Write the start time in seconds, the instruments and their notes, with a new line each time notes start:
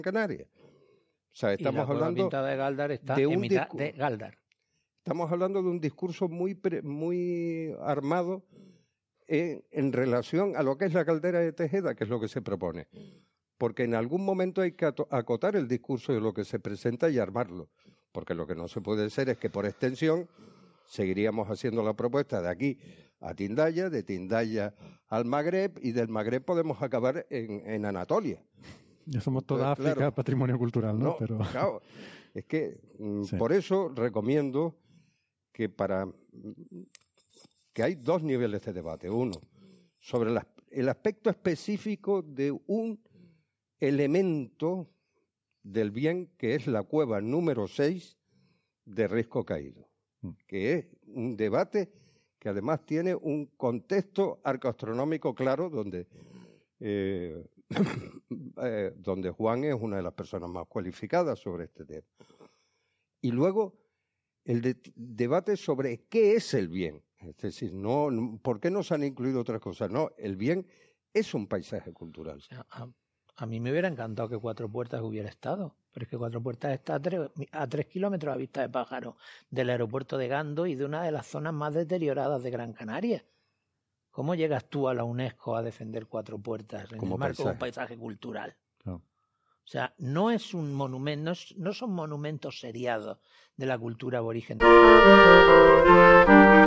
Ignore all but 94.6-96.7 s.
94.60 bassoon A#3, clarinet F4, oboe A#4, flute D5
94.81 bassoon A3
95.01 bassoon G3, clarinet G4
95.22 bassoon F3
95.44 bassoon E3, flute C5
95.81 bassoon F3, clarinet F4, oboe A4
96.25 bassoon G3, clarinet D4, oboe G4, flute A#4
96.48 clarinet D#4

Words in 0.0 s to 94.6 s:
Canaria. O sea, y la estamos cueva hablando pintada de Galdar está de en un mitad discu- de Galdar. Estamos hablando de un discurso muy, pre- muy armado en, en relación a lo que es la caldera de Tejeda, que es lo que se propone. Porque en algún momento hay que acotar el discurso de lo que se presenta y armarlo. Porque lo que no se puede ser es que por extensión seguiríamos haciendo la propuesta de aquí a Tindaya, de Tindaya al Magreb y del Magreb podemos acabar en, en Anatolia. Ya somos toda Entonces, África claro. patrimonio cultural, ¿no? No, Pero claro, es que mm, Sí. por eso recomiendo que para que hay dos niveles de debate. Uno, sobre el aspecto específico de un elemento del bien que es la cueva número 6 de Risco Caído, que es un debate que además tiene un contexto arcoastronómico claro donde eh, eh, donde Juan es una de las personas más cualificadas sobre este tema. Y luego el de- debate sobre qué es el bien. Es decir, no, no- ¿por qué no se han incluido otras cosas? No, el bien es un paisaje cultural. A, a mí me hubiera encantado que Cuatro Puertas hubiera estado, pero es que Cuatro Puertas está a tres, a tres kilómetros a vista de pájaro del aeropuerto de Gando y de una de las zonas más deterioradas de Gran Canaria. ¿Cómo llegas tú a la UNESCO a defender Cuatro Puertas en Como el marco de un paisaje. cultural? Claro. O sea, no es un monumento, no, es- no son monumentos seriados de la cultura aborigen